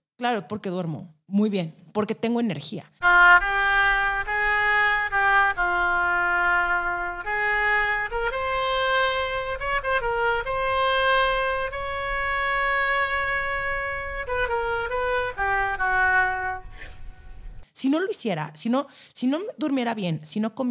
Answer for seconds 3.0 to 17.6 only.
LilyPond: \new Staff \with { instrumentName = "oboe" } { \time 4/4 \tempo 4 = 141 f'4 g'2 gis'4~ | gis'4 g'4 f'2~ | f'2 gis'2 | ais'8 c''2. cis''8 |
c''8 ais'4 c''2~ c''8~ | c''8 cis''2.~ cis''8~ | cis''2~ cis''8 b'8 ais'4 | b'4 g'4 fis'2 | }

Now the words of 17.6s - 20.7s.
Si no lo hiciera, si no, si no durmiera bien, si no,